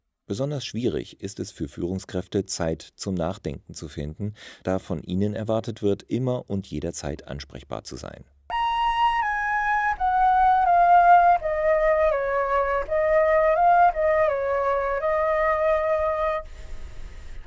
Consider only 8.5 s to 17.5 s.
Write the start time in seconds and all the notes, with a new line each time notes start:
8.50 A#5
9.21 G#5
9.97 F#5
10.65 F5
11.40 D#5
12.11 C#5
12.88 D#5
13.55 F5
13.93 D#5
14.28 C#5
15.00 D#5